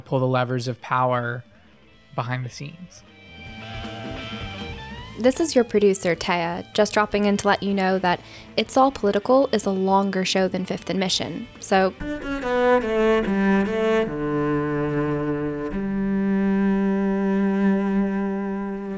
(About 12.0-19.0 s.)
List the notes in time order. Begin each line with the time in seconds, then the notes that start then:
12.00 D4
12.22 C#4
12.42 B3
12.81 A3
13.26 G3
13.66 A3
14.06 D3
15.71 G3